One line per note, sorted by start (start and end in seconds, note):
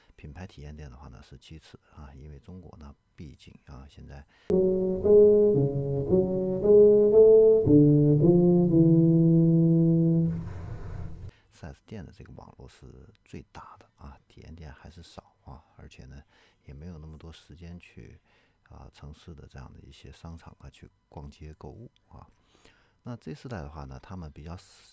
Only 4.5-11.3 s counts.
4.50 5.03 F#3
5.03 5.54 G#3
5.54 6.06 C#3
6.09 6.62 F#3
6.62 7.11 G#3
7.11 7.64 A3
7.66 8.18 D3
8.21 8.69 F3
8.69 10.27 E3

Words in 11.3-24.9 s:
4S 店的这个网络是最大的啊，体验店还是少啊，而且呢 也没有那么多时间去啊城市的这样的一些商场啊去逛街购物啊，那这四代的话呢，他们比较